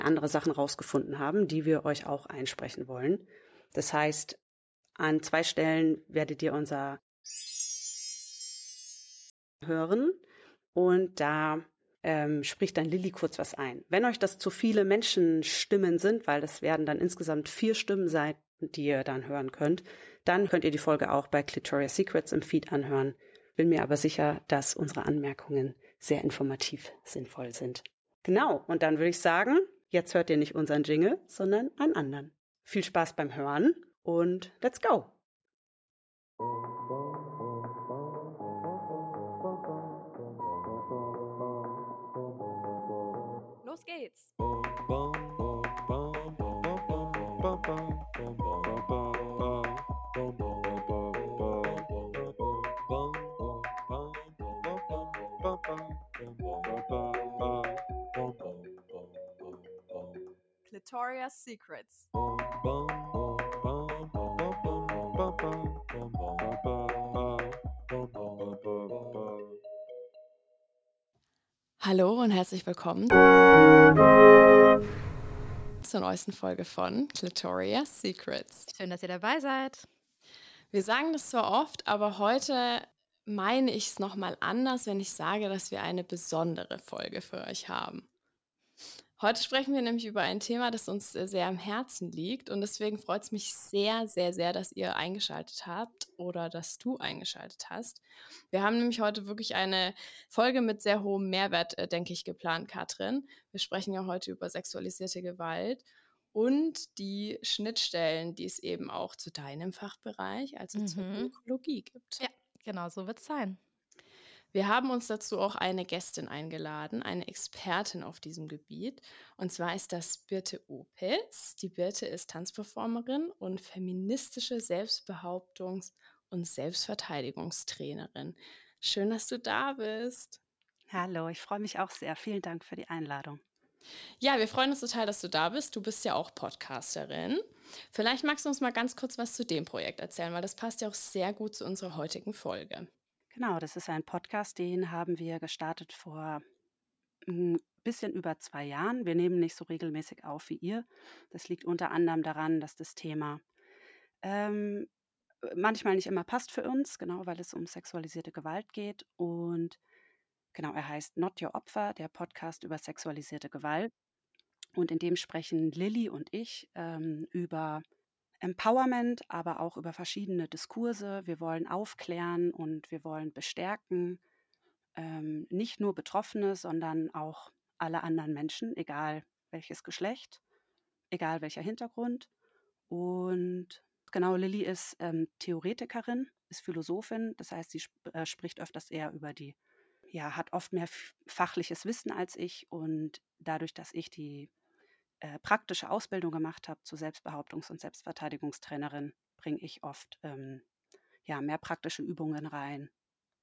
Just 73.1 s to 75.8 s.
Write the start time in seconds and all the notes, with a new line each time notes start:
73.10 F#3 C#4 A#4 F#5
73.52 D#3
73.95 G#3 C4 G#4 D#5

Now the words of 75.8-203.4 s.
zur neuesten Folge von Clitoria's Secrets. Schön, dass ihr dabei seid. Wir sagen das zwar oft, aber heute meine ich es nochmal anders, wenn ich sage, dass wir eine besondere Folge für euch haben. Heute sprechen wir nämlich über ein Thema, das uns äh, sehr am Herzen liegt und deswegen freut es mich sehr, sehr, sehr, dass ihr eingeschaltet habt oder dass du eingeschaltet hast. Wir haben nämlich heute wirklich eine Folge mit sehr hohem Mehrwert, äh, denke ich, geplant, Katrin. Wir sprechen ja heute über sexualisierte Gewalt und die Schnittstellen, die es eben auch zu deinem Fachbereich, also mhm. zur Ökologie gibt. Ja, genau, so wird es sein. Wir haben uns dazu auch eine Gästin eingeladen, eine Expertin auf diesem Gebiet. Und zwar ist das Birte Opitz. Die Birte ist Tanzperformerin und feministische Selbstbehauptungs- und Selbstverteidigungstrainerin. Schön, dass du da bist. Hallo, ich freue mich auch sehr. Vielen Dank für die Einladung. Ja, wir freuen uns total, dass du da bist. Du bist ja auch Podcasterin. Vielleicht magst du uns mal ganz kurz was zu dem Projekt erzählen, weil das passt ja auch sehr gut zu unserer heutigen Folge. Genau, das ist ein Podcast, den haben wir gestartet vor ein hm, bisschen über zwei Jahren. Wir nehmen nicht so regelmäßig auf wie ihr. Das liegt unter anderem daran, dass das Thema ähm, manchmal nicht immer passt für uns, genau, weil es um sexualisierte Gewalt geht. Und genau, er heißt Not Your Opfer, der Podcast über sexualisierte Gewalt. Und in dem sprechen Lilly und ich ähm, über Empowerment, aber auch über verschiedene Diskurse. Wir wollen aufklären und wir wollen bestärken, ähm, nicht nur Betroffene, sondern auch alle anderen Menschen, egal welches Geschlecht, egal welcher Hintergrund. Und genau, Lilly ist ähm, Theoretikerin, ist Philosophin, das heißt, sie sp äh, spricht öfters eher über die, ja, hat oft mehr fachliches Wissen als ich und dadurch, dass ich die äh, praktische Ausbildung gemacht habe zur Selbstbehauptungs- und Selbstverteidigungstrainerin, bringe ich oft ähm, ja, mehr praktische Übungen rein.